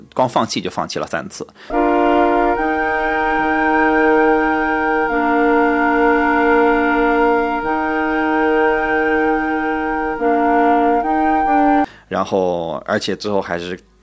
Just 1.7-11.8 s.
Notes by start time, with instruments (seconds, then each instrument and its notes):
1.70 bassoon D4, clarinet F4, oboe A#4, flute F5
2.55 bassoon D#4, clarinet D#4, flute G5
3.38 bassoon D#3
5.08 bassoon A#3, clarinet D4, flute F5
7.62 bassoon D#3, clarinet D#4, flute G5
10.17 bassoon A#3, clarinet D4, flute F5
11.02 bassoon D#4, clarinet D#4, flute G5
11.44 clarinet D4, bassoon D4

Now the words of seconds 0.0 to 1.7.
光放弃就放弃了三次，